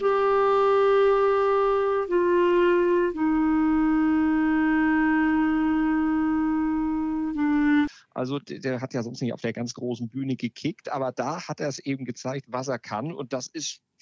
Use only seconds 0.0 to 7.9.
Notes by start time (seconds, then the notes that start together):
0.00 G4
2.08 F4
3.13 D#4
7.34 D4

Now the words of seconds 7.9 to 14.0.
Also der hat ja sonst nicht auf der ganz großen Bühne gekickt, aber da hat er es eben gezeigt, was er kann. Und das ist